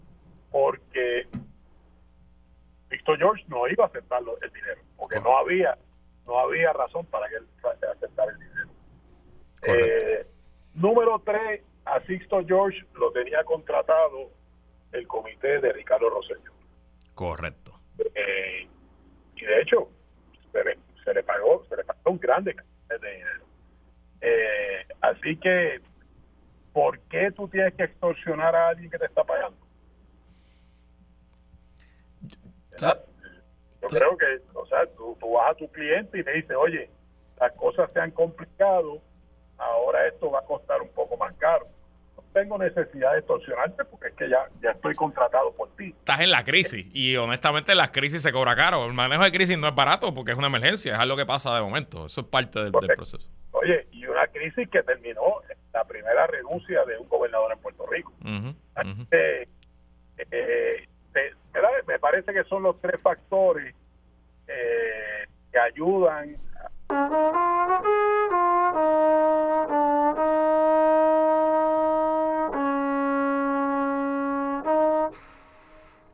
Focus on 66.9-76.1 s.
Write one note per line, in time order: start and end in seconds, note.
66.90 67.10 C#4
67.10 67.33 D#4
67.33 67.68 F4
67.68 67.79 F#4
67.84 68.30 G#4
68.30 68.73 F4
68.73 69.68 D#4
69.69 70.16 D4
70.16 72.52 D#4
72.53 74.64 C#4
74.64 75.11 D#4